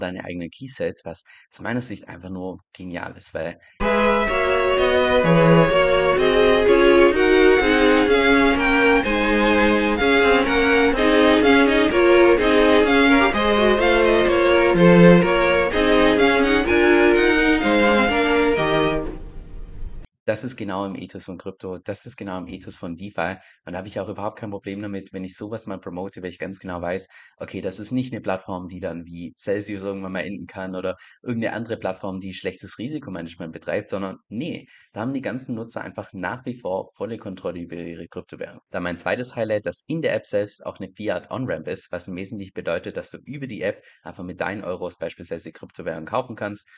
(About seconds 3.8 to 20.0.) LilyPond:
<<
  \new Staff \with { instrumentName = "violin" } { \time 4/4 \tempo 4 = 126 e''2 dis''4 cis''4~ | cis''4 dis''4 cis''4 fis''4~ | fis''4 f''4 g''4 gis''4~ | gis''4 f''4 fis''4 dis''4 |
f''8 dis''8 cis''4 dis''4 f''4 | dis''4 f''8 dis''8 cis''4 c''4 | cis''4 dis''4 f''8 fis''8 gis''4 | fis''4 f''2 dis''4 | }
  \new Staff \with { instrumentName = "violin" } { \time 4/4 b'4 cis''4. b'4. | cis''4 gis'2 ais'4 | gis'2 ais'4 c''4~ | c''4 gis'4 ais'4 gis'4~ |
gis'4 ais'4 gis'4. ais'8 | c''2~ c''8 ais'8 a'4 | ais'4 gis'2 ais'4~ | ais'4 c''4 ais'2 | }
  \new Staff \with { instrumentName = "viola" } { \time 4/4 gis'4 fis'2 gis'4 | fis'2 f'4 fis'4 | dis'4 cis'2 dis'4~ | dis'4 cis'2 dis'4 |
cis'8 dis'8 f'4 dis'4 cis'8. g'16 | gis'8 fis'8 f'2.~ | f'4 dis'4 cis'8 dis'8 f'4~ | f'8 dis'4 d'16 c'16 d'4 g'4 | }
  \new Staff \with { instrumentName = "cello" } { \time 4/4 gis4 ais4 b4 e4 | ais4 c'4 cis'4 dis'4 | c'4 cis'4 ais4 gis4~ | gis4 cis'8 c'8 ais4 c'4 |
cis'4 ais4 c'4 cis'4 | gis4 a4 ais4 f4 | ais4 c'4 cis'4 d'4 | dis'4 gis4 ais4 dis4 | }
>>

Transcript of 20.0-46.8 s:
das ist genau im Ethos von Krypto, das ist genau im Ethos von DeFi. Und da habe ich auch überhaupt kein Problem damit, wenn ich sowas mal promote, weil ich ganz genau weiß, okay, das ist nicht eine Plattform, die dann wie Celsius irgendwann mal enden kann oder irgendeine andere Plattform, die schlechtes Risikomanagement betreibt, sondern nee, da haben die ganzen Nutzer einfach nach wie vor volle Kontrolle über ihre Kryptowährung. Da mein zweites Highlight, dass in der App selbst auch eine Fiat-On-Ramp ist, was im Wesentlichen bedeutet, dass du über die App einfach mit deinen Euros beispielsweise Kryptowährungen kaufen kannst